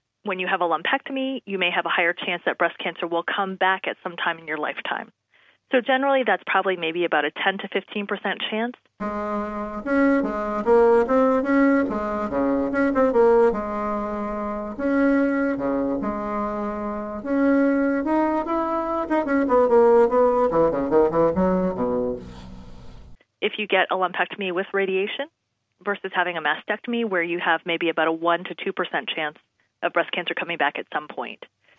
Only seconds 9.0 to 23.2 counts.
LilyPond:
\new Staff \with { instrumentName = "bassoon" } { \time 4/4 \tempo 4 = 146 gis2 cis'4 gis4 | ais4 c'4 cis'4 gis4 | cis4 cis'8 c'8 ais4 gis4~ | gis2 cis'2 |
cis4 gis2. | cis'2 dis'4 e'4~ | e'8 dis'8 cis'8 b8 ais4 b4 | e8 cis8 dis8 e8 fis4 b,4 | }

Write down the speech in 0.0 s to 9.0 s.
when you have a lumpectomy, you may have a higher chance that breast cancer will come back at some time in your lifetime. So generally, that's probably maybe about a 10 to 15 percent chance